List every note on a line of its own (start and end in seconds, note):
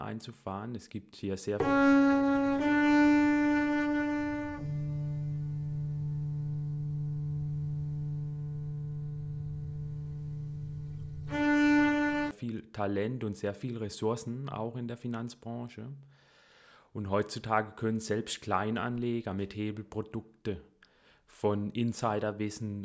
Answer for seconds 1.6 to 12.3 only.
1.60 2.59 C#4
2.59 4.58 D4
4.58 11.31 D3
11.31 12.31 D4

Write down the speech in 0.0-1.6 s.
einzufahren. Es gibt hier sehr